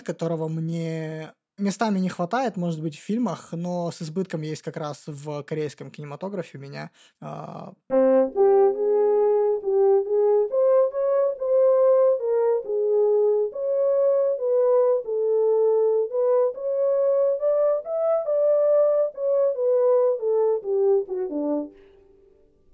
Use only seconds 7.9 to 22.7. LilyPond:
\new Staff \with { instrumentName = "horn" } { \time 4/4 \tempo 4 = 139 c'4 g'4 gis'2 | g'4 gis'4 c''4 cis''4 | c''2 ais'4 gis'4~ | gis'4 cis''2 b'4~ |
b'8 a'2~ a'8 b'4 | cis''2 d''4 e''4 | d''2 cis''4 b'4~ | b'8 a'4 g'4 fis'8 d'4 | }